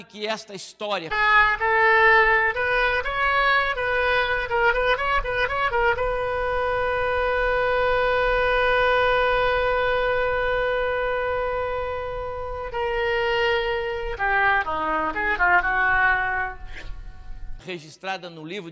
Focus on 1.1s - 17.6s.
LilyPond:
\new Staff \with { instrumentName = "oboe" } { \time 4/4 \tempo 4 = 124 gis'4 a'2 b'4 | cis''4. b'4. ais'8 b'8 | cis''8 b'8 cis''8 ais'8 b'2~ | b'1~ |
b'1~ | b'1 | ais'2. g'4 | dis'4 gis'8 f'8 fis'2 | }